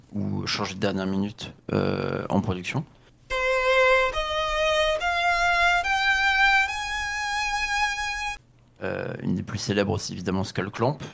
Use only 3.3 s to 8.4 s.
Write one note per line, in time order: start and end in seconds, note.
3.30 4.11 C5
4.13 4.97 D#5
5.00 5.84 F5
5.84 6.68 G5
6.68 8.37 G#5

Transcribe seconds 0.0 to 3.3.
ou changer de dernière minute euh, en production.